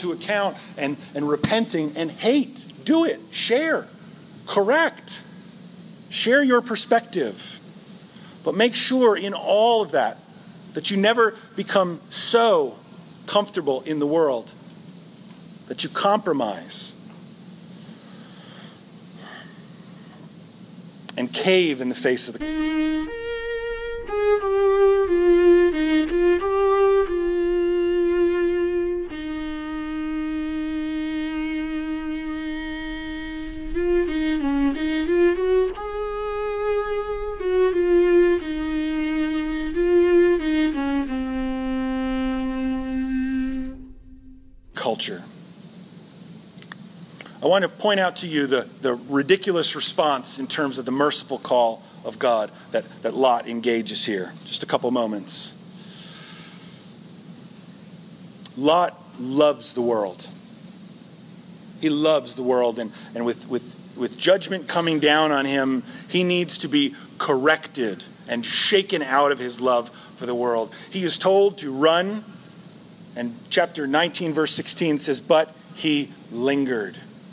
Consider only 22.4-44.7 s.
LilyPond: \new Staff \with { instrumentName = "viola" } { \time 4/4 \tempo 4 = 90 dis'4 ais'4. gis'8 g'4 | f'4 dis'8 f'8 g'4 f'4~ | f'2 dis'2~ | dis'1~ |
dis'4 f'8 dis'8 cis'8 dis'8 f'8 fis'8 | gis'2~ gis'8 fis'8 f'4 | dis'2 f'4 dis'8 cis'8 | c'1 | }